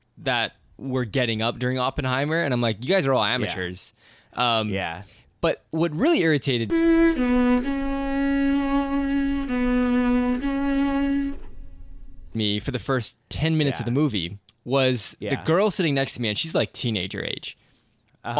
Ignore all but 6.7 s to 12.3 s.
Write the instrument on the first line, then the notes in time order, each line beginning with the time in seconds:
viola
6.70 E4
7.16 B3
7.64 C#4
9.48 B3
10.40 C#4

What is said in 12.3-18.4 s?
me for the first 10 minutes of Yeah. the movie was the girl sitting next to me, and she's like teenager age, Uh-huh.